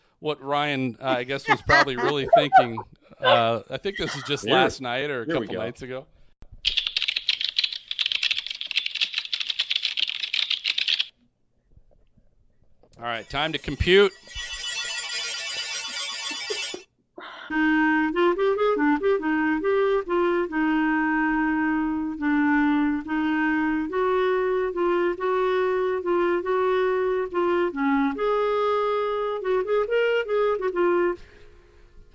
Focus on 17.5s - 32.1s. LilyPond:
\new Staff \with { instrumentName = "clarinet" } { \time 4/4 \tempo 4 = 141 dis'4. f'8 g'8 gis'8 d'8 g'8 | dis'4 g'4 f'4 dis'4~ | dis'2. d'4~ | d'4 dis'2 fis'4~ |
fis'4 f'4 fis'2 | f'4 fis'2 f'4 | cis'4 gis'2. | fis'8 gis'8 ais'4 gis'8. fis'16 f'4 | }